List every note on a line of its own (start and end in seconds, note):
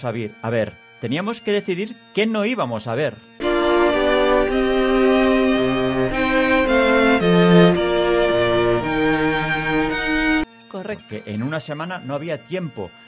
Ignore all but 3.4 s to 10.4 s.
3.40 3.93 A#3
3.40 4.48 D4
3.40 3.93 F4
3.40 4.50 D5
3.93 4.47 B3
3.93 6.09 G4
4.49 5.56 C4
4.49 6.11 C4
4.49 6.12 D#5
5.56 6.10 C3
6.10 6.64 C4
6.10 6.65 D#4
6.10 7.20 C5
6.10 6.66 G5
6.65 7.20 A3
6.65 7.19 C4
6.65 7.20 F5
7.20 7.74 F3
7.20 8.82 F4
7.20 7.74 A4
7.20 7.74 D#5
7.74 8.29 A#3
7.74 10.44 A#4
7.74 8.82 D5
8.29 8.82 A#2
8.82 9.90 D#3
8.82 10.44 D#4
8.82 9.89 G5
9.89 10.44 D#4
9.89 10.43 F#5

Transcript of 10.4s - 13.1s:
Correcto. Porque en una semana no había tiempo.